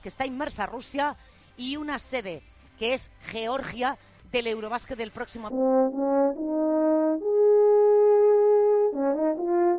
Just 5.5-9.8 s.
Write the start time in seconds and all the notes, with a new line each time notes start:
5.50 C4
5.91 C#4
6.35 D#4
7.20 G#4
8.92 C#4
9.14 D#4
9.37 F4